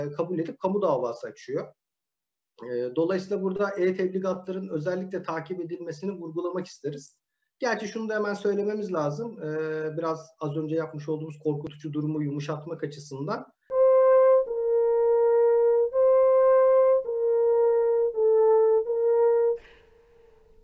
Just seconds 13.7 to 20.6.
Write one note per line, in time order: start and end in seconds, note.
13.70 14.44 C5
14.46 15.92 A#4
15.92 17.03 C5
17.04 18.14 A#4
18.14 18.85 A4
18.85 19.59 A#4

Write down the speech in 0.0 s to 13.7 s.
kabul edip kamu davası açıyor. Dolayısıyla burada e-tebligatların özellikle takip edilmesini vurgulamak isteriz. Gerçi şunu da hemen söylememiz lazım. Biraz az önce yapmış olduğumuz korkutucu durumu yumuşatmak açısından